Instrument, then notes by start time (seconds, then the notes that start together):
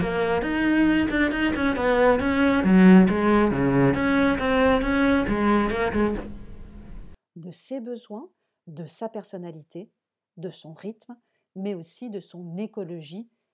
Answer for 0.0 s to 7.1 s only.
cello
0.00 A#3
0.42 D#4
1.10 D4
1.31 D#4
1.55 C#4
1.76 B3
2.19 C#4
2.63 F#3
3.09 G#3
3.51 C#3
3.94 C#4
4.38 C4
4.81 C#4
5.28 G#3
5.70 A#3
5.92 G#3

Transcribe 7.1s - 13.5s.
de ses besoins, de sa personnalité, de son rythme, mais aussi de son écologie